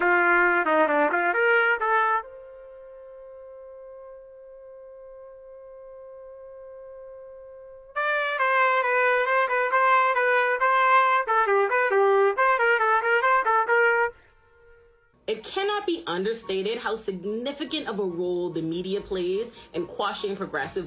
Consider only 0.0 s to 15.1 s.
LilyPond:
\new Staff \with { instrumentName = "trumpet" } { \time 4/4 \tempo 4 = 136 f'4. dis'8 d'8 f'8 ais'4 | a'4 c''2.~ | c''1~ | c''1~ |
c''2 d''4 c''4 | b'4 c''8 b'8 c''4 b'4 | c''4. a'8 g'8 b'8 g'4 | c''8 ais'8 a'8 ais'8 c''8 a'8 ais'4 | }